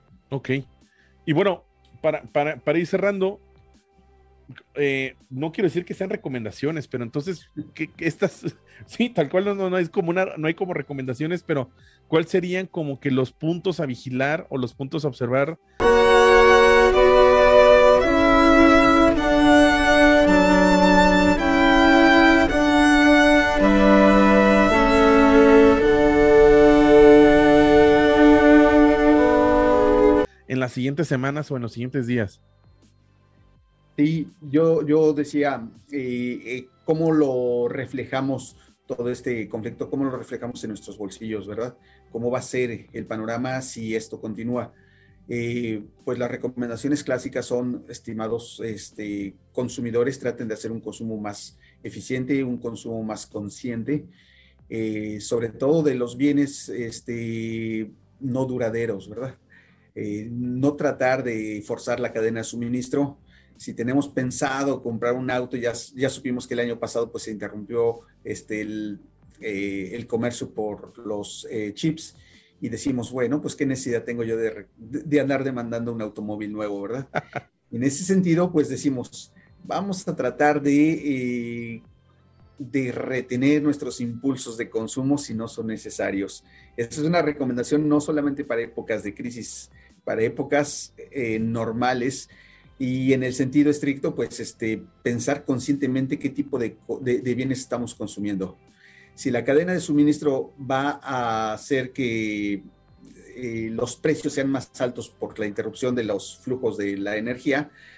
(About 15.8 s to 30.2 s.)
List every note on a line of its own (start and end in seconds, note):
15.80 16.92 A#3
15.80 18.04 F#4
15.80 16.91 C#5
15.80 16.92 F#5
16.92 18.03 B3
16.92 18.04 B4
16.92 18.00 D5
18.00 19.14 C#4
18.00 19.15 E4
18.00 23.59 A4
18.00 19.11 E5
19.15 21.36 D4
19.15 20.26 D4
19.15 20.27 F#5
20.26 21.37 F#3
20.26 21.38 A5
21.36 22.48 C#4
21.36 22.47 E4
21.36 22.48 G5
22.48 23.59 D4
22.48 24.73 D4
22.48 23.59 F#5
23.59 24.68 G3
23.59 24.70 B4
23.59 25.83 E5
24.68 25.79 A3
24.68 25.80 C#4
24.68 29.69 A4
25.80 28.04 D3
25.80 30.25 D4
25.80 30.25 F#5
28.04 29.15 D4
29.15 30.25 B3
29.69 30.25 G#4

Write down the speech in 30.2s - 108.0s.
en las siguientes semanas o en los siguientes días? Sí, yo, yo decía, eh, eh, ¿cómo lo reflejamos todo este conflicto? ¿Cómo lo reflejamos en nuestros bolsillos, verdad? ¿Cómo va a ser el panorama si esto continúa? Eh, pues las recomendaciones clásicas son, estimados este, consumidores, traten de hacer un consumo más eficiente, un consumo más consciente, eh, sobre todo de los bienes este, no duraderos, ¿verdad? Eh, no tratar de forzar la cadena de suministro. Si tenemos pensado comprar un auto, ya, ya supimos que el año pasado pues, se interrumpió este, el, el comercio por los chips y decimos, bueno, pues qué necesidad tengo yo de, andar demandando un automóvil nuevo, ¿verdad? en ese sentido, pues decimos, vamos a tratar de, eh, de retener nuestros impulsos de consumo si no son necesarios. Esa es una recomendación no solamente para épocas de crisis, para épocas eh, normales y en el sentido estricto, pues este, pensar conscientemente qué tipo de, de bienes estamos consumiendo si la cadena de suministro va a hacer que eh, los precios sean más altos por la interrupción de los flujos de la energía,